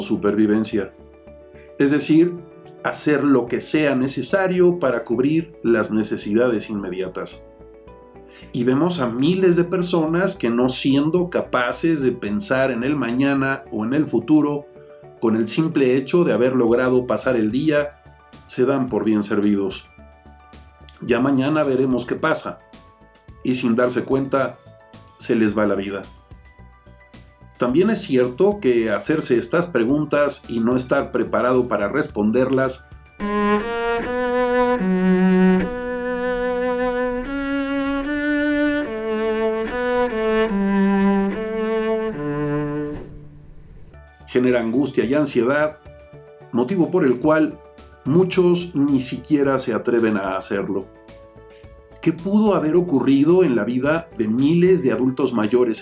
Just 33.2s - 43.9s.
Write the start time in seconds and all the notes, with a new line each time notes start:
33.20 G#3
33.60 A#3
34.05 B3
34.78 F#3
35.62 B3
37.25 C#4
38.04 D4
38.84 A3
39.70 B3
40.10 A3
40.49 G3
41.34 A3
42.13 D3